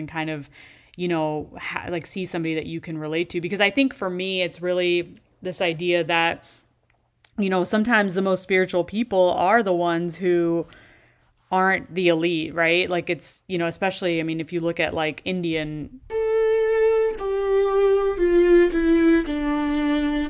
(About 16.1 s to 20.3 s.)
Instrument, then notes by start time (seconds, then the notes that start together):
viola
16.10 A4
17.19 G4
18.18 F4
18.72 E4
19.26 D4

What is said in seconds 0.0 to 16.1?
and kind of you know ha- like see somebody that you can relate to. Because i think for me it's really this idea that you know sometimes the most spiritual people are the ones who aren't the elite right? Like it's you know especially i mean if you look at like indian